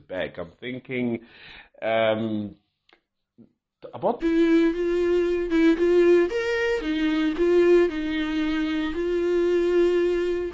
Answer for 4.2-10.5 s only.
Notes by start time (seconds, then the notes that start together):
4.22 E4
4.74 F4
5.50 E4
5.77 F4
6.30 A#4
6.81 D#4
7.37 F4
7.89 D#4
8.93 F4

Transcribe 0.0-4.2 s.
back. I'm thinking um, about